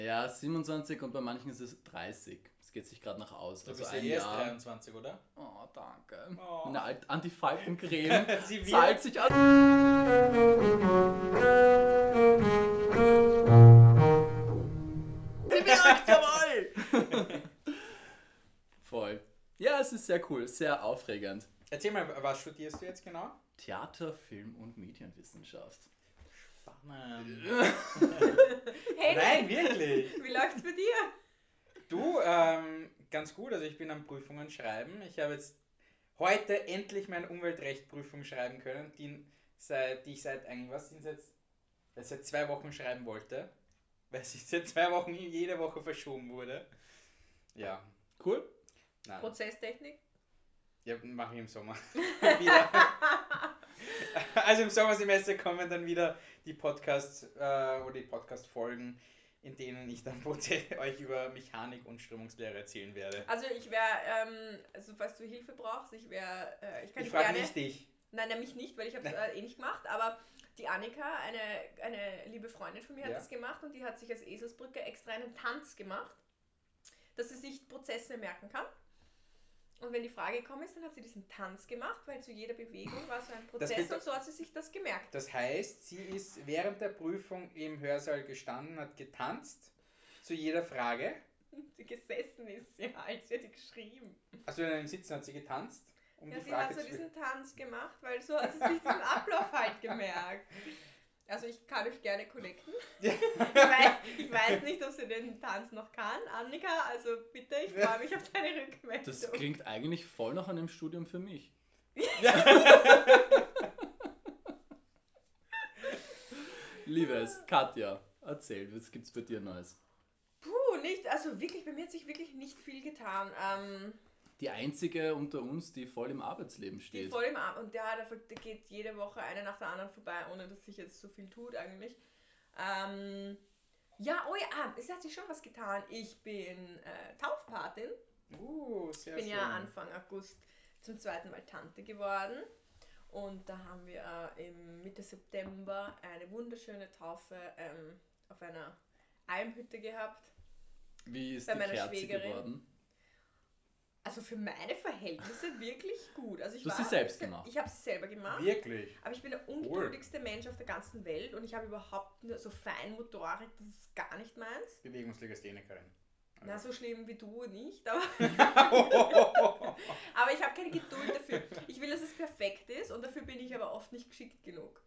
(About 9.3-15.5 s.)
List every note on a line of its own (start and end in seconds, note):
9.30 10.06 C#4
10.06 10.32 B3
10.32 10.58 A#3
10.61 10.82 G#3
10.82 11.34 F#3
11.39 12.14 B3
12.14 12.40 A#3
12.40 12.92 G#3
12.95 13.47 A#3
13.47 13.97 A#2
13.97 14.49 D#3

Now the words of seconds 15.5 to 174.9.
Sie wirkt, jawohl! Voll. Ja, es ist sehr cool, sehr aufregend. Erzähl mal, was studierst du jetzt genau? Theater, Film und Medienwissenschaft. Spannend. Hey, Nein, wirklich. wie läuft's bei dir? Du, ähm, ganz gut. Also ich bin am Prüfungen schreiben. Ich habe jetzt heute endlich meine Umweltrechtprüfung schreiben können, die, seit, die ich seit eigentlich, was sind jetzt, seit zwei Wochen schreiben wollte. Weil sie seit zwei Wochen jede Woche verschoben wurde. Ja, Cool. nein. Prozesstechnik? Ja, mache ich im Sommer. wieder. Also im Sommersemester kommen dann wieder die Podcasts äh, oder die Podcast-Folgen, in denen ich dann euch über Mechanik und Strömungslehre erzählen werde. Also ich wäre, ähm, also falls du Hilfe brauchst, ich wäre, äh, ich kann Ich dich frage gerne... nicht dich. Nein, mich nicht, weil ich habe es äh, eh nicht gemacht, aber die Annika, eine, eine liebe Freundin von mir, hat Ja. das gemacht und die hat sich als Eselsbrücke extra einen Tanz gemacht, dass sie sich Prozesse merken kann. Und wenn die Frage gekommen ist, dann hat sie diesen Tanz gemacht, weil zu jeder Bewegung war so ein Prozess und so hat sie sich das gemerkt. Das heißt, sie ist während der Prüfung im Hörsaal gestanden, hat getanzt zu jeder Frage. Sie gesessen ist sie halt, sie hat die geschrieben. Also im Sitzen hat sie getanzt, um Ja, die sie Frage hat so diesen Tanz gemacht, weil so hat sie sich diesen Ablauf halt gemerkt. Also ich kann euch gerne connecten. Ja. Ich, weiß, ich weiß nicht, ob sie den Tanz noch kann. Annika, also bitte, ich freue mich auf deine Rückmeldung. Das klingt eigentlich voll nach einem Studium für mich. Liebes, Katja, erzähl, was gibt's bei dir Neues? Puh, nicht, also wirklich, bei mir hat sich wirklich nicht viel getan. Ähm, Die einzige unter uns, die voll im Arbeitsleben die steht. voll im Ab und ja, da geht jede Woche eine nach der anderen vorbei, ohne dass sich jetzt so viel tut eigentlich. Ähm, ja, oh ja, ah, es hat sich schon was getan. Ich bin äh, Taufpatin. Uh, sehr Ich bin schön. ja Anfang August zum zweiten Mal Tante geworden. Und da haben wir äh, im Mitte September eine wunderschöne Taufe ähm, auf einer Almhütte gehabt. Wie ist Bei die meiner Kerze Schwägerin. geworden? Also für meine Verhältnisse wirklich gut. Also ich Du hast sie selbst gemacht? Ich habe sie selber gemacht. Wirklich. Aber ich bin der ungeduldigste Mensch auf der ganzen Welt und ich habe überhaupt nur so Feinmotorik, das ist gar nicht meins. Bewegungslegasthenikerin. Na, so schlimm wie du nicht, aber, aber ich habe keine Geduld dafür. Ich will, dass es perfekt ist und dafür bin ich aber oft nicht geschickt genug.